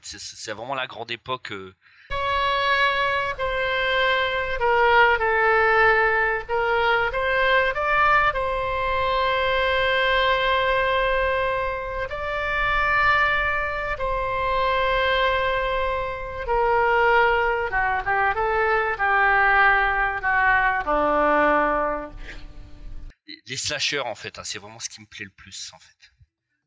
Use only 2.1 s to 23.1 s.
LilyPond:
\new Staff \with { instrumentName = "oboe" } { \time 4/4 \tempo 4 = 96 cis''2 c''2 | ais'4 a'2 ais'4 | c''4 d''4 c''2~ | c''1 |
d''2. c''4~ | c''2. ais'4~ | ais'4 fis'8 g'8 a'4 g'4~ | g'4 fis'4 d'2 | }